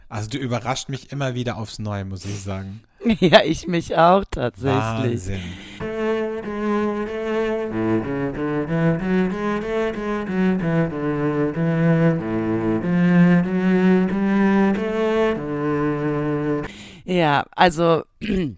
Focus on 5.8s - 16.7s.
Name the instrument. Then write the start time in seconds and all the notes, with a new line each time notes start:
cello
5.80 A3
6.44 G#3
7.07 A3
7.70 A2
8.03 C#3
8.35 D3
8.67 E3
8.99 F#3
9.30 G#3
9.62 A3
9.94 G#3
10.27 F#3
10.61 E3
10.90 D3
11.55 E3
12.19 A2
12.82 F3
13.44 F#3
14.11 G3
14.76 A3
15.36 D3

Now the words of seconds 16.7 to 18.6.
Ja, also